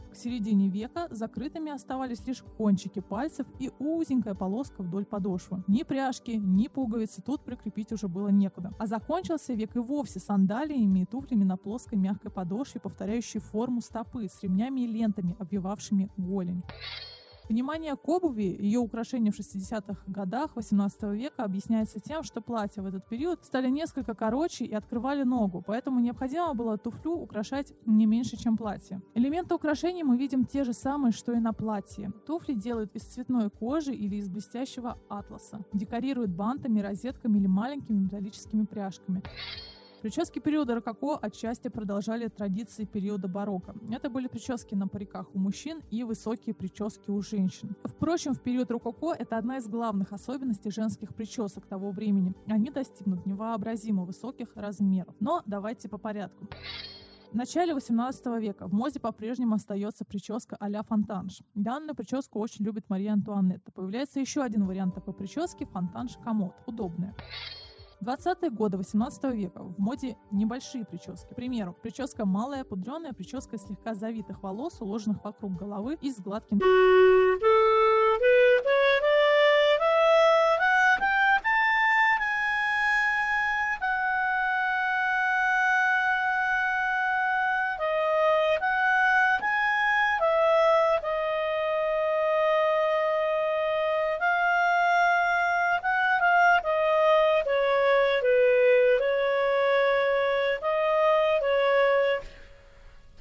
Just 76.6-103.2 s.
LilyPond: \new Staff \with { instrumentName = "clarinet" } { \time 4/4 \tempo 4 = 75 fis'4 a'4 b'8 cis''8 d''4 | e''4 fis''8 g''8 a''4 gis''4~ | gis''4 fis''2.~ | fis''2 dis''4 fis''4 |
gis''4 e''4 dis''2~ | dis''2 f''2 | fis''8 f''8 dis''4 cis''4 b'4 | cis''2 dis''4 cis''4 | }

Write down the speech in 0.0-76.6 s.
К середине века закрытыми оставались лишь кончики пальцев и узенькая полоска вдоль подошвы. Ни пряжки, ни пуговицы тут прикрепить уже было некуда. А закончился век и вовсе сандалиями и туфлями на плоской мягкой подошве, повторяющей форму стопы с ремнями и лентами, обвивавшими голень. Внимание к обуви, ее украшения в 60-х годах 18 века объясняется тем, что платья в этот период стали несколько короче и открывали ногу, поэтому необходимо было туфлю украшать не меньше, чем платье. Элементы украшений мы видим те же самые, что и на платье. Туфли делают из цветной кожи или из блестящего атласа. Декорируют бантами, розетками или маленькими металлическими пряжками. Прически периода рококо отчасти продолжали традиции периода барокко. Это были прически на париках у мужчин и высокие прически у женщин. Впрочем, в период рококо это одна из главных особенностей женских причесок того времени. Они достигнут невообразимо высоких размеров. Но давайте по порядку. В начале 18 века в моде по-прежнему остается прическа а-ля фонтанж. Данную прическу очень любит Мария Антуанетта. Появляется еще один вариант такой прически– фонтанж комод. Удобная. 20-е годы 18 века в моде небольшие прически. К примеру, прическа малая, пудреная прическа слегка завитых волос, уложенных вокруг головы и с гладким